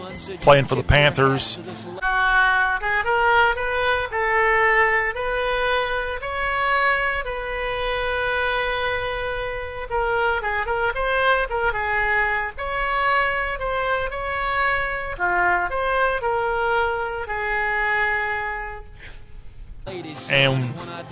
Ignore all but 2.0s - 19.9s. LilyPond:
\new Staff \with { instrumentName = "oboe" } { \time 4/4 \tempo 4 = 114 fis'4. gis'8 ais'4 b'4 | a'2 b'2 | cis''2 b'2~ | b'2. ais'4 |
gis'8 ais'8 c''4 ais'8 gis'4. | cis''2 c''4 cis''4~ | cis''4 f'4 c''4 ais'4~ | ais'4 gis'2. | }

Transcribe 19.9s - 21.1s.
and